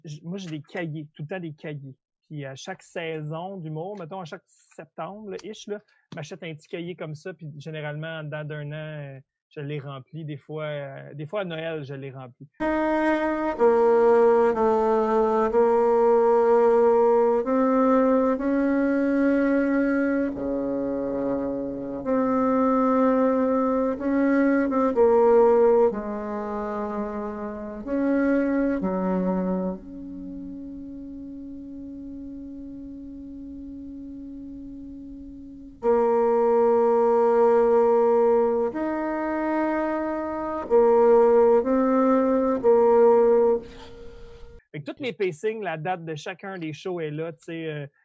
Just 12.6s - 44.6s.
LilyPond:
\new Staff \with { instrumentName = "bassoon" } { \time 4/4 \tempo 4 = 62 dis'4 ais4 a4 ais4~ | ais4 c'4 cis'2 | cis4.~ cis16 c'2 cis'16~ | cis'8 c'16 ais4 gis2 cis'16~ |
cis'8. fis4 cis'2~ cis'16~ | cis'1 | ais2. dis'4~ | dis'4 ais4 c'4 ais4 | }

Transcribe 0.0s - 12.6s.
moi, j'ai des cahiers, tout le temps des cahiers. Puis à chaque saison d'humour, mettons à chaque septembre, là, ish, là, m'achète un petit cahier comme ça. Puis généralement, en dedans d'un an, euh, je l'ai rempli. Des fois, euh, des fois à Noël, je l'ai rempli.